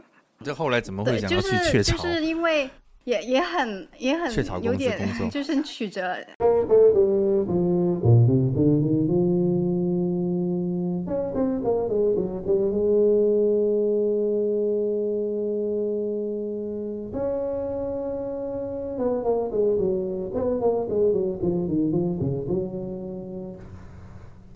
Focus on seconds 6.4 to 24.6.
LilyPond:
\new Staff \with { instrumentName = "tuba" } { \time 4/4 \tempo 4 = 112 ais8 a8 g4 f4 ais,8 c8 | d8 dis8 f2.~ | f8. cis'8 c'8 ais8 gis8 fis8 g8 gis16~ | gis1~ |
gis1 | cis'2.~ cis'8 b8 | ais8 gis8 fis4 b8 ais8 gis8 fis8 | f8 dis8 f8 cis8 fis2 | }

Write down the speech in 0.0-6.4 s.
这后来怎么会想要去雀巢？就是因为也也很也很有点就是曲折，